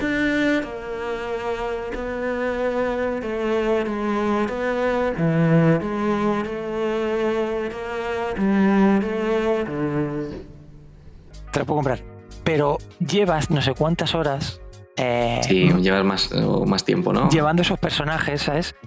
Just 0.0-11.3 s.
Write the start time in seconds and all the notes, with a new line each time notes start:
0.00 D4
0.63 A#3
1.94 B3
3.22 A3
3.86 G#3
4.48 B3
5.17 E3
5.80 G#3
6.44 A3
7.71 A#3
8.37 G3
9.01 A3
9.66 D3